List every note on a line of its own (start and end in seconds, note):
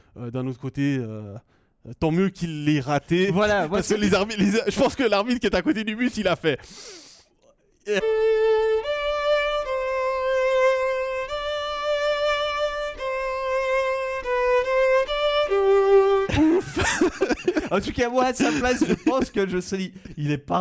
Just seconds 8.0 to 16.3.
8.00 8.83 A4
8.83 9.65 D5
9.65 11.28 C5
11.28 12.95 D5
12.98 14.23 C5
14.23 14.64 B4
14.64 15.06 C5
15.07 15.48 D5
15.48 16.29 G4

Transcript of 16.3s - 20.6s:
En tout cas, moi, à sa place, je pense que je sais, il est pas